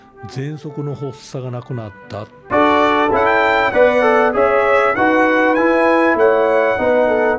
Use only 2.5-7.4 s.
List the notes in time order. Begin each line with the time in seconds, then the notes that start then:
2.50 D4 F#4 A4 D5
3.11 C#4 E4 F#5
3.25 G5
3.71 B3 B4 D5 F#5
4.01 A4
4.33 C#4 G#4 C#5 E5
4.95 D#4 F#4 B4 F#5
5.54 E4 G#5
6.14 A3 C#5 F#5
6.77 B3 D#4 B4
7.07 A4